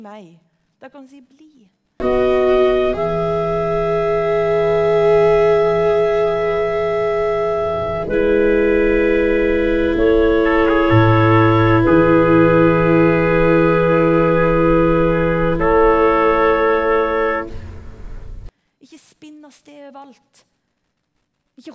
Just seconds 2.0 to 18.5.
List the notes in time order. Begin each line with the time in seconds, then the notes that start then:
2.00 B3 F#4 B4 D#5
2.93 E3 G#4 E5
8.06 G#3 E4 B4
9.95 A3 C#5
10.44 A4
10.68 G#4
10.89 A2 A4
11.83 E3 G#4 B4
15.57 A3 A4 C#5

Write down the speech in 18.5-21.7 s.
Ikke spinn av sted overalt. Ikke